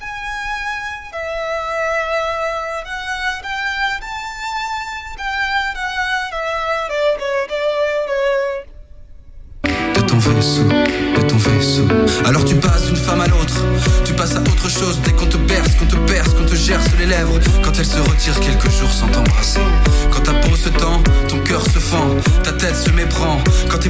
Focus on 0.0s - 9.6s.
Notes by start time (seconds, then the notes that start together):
0.00 G#5
1.12 E5
2.84 F#5
3.43 G5
4.01 A5
5.17 G5
5.74 F#5
6.31 E5
6.89 D5
7.19 C#5
7.49 D5
8.06 C#5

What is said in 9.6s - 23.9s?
de ton vaisseau, de ton vaisseau. Alors tu passes d'une femme à l'autre, tu passes à autre chose dès qu'on te perce, qu'on te perce, qu'on te gerce les lèvres, quand elle se retire quelques jours sans t'embrasser. Quand ta peau se tend, ton cœur se fend, ta tête se méprend, quand tes